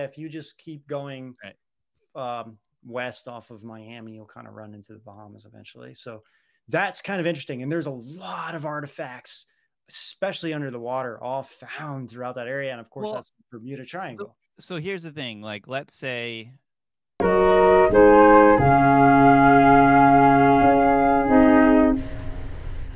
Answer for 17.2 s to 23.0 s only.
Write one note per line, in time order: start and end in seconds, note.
17.20 17.88 F#3
17.20 17.87 F#4
17.20 17.88 A#4
17.20 17.91 D#5
17.89 18.57 G#3
17.89 18.58 D#4
17.89 18.57 C5
17.89 18.59 G#5
18.57 20.60 C#3
18.57 21.26 C#4
18.57 21.94 G#4
18.57 21.27 F5
20.61 21.28 C#4
21.26 21.96 C4
21.26 21.94 D#4
21.26 21.94 D#5